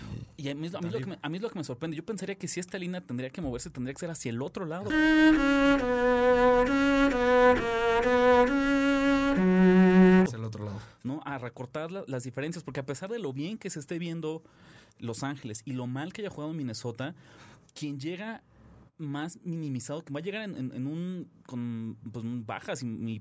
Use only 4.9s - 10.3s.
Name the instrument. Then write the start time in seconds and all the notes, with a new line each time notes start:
cello
4.90 D#4
5.35 C#4
5.79 B3
6.67 C#4
7.11 B3
7.58 A#3
8.03 B3
8.47 C#4
9.36 F#3